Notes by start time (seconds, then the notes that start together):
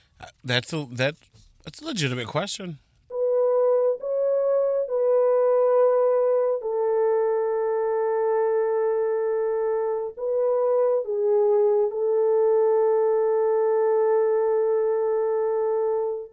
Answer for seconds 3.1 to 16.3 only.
3.10 B4
4.00 C#5
4.88 B4
6.61 A4
10.17 B4
11.05 G#4
11.90 A4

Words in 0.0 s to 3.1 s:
That's a that that's a legitimate question.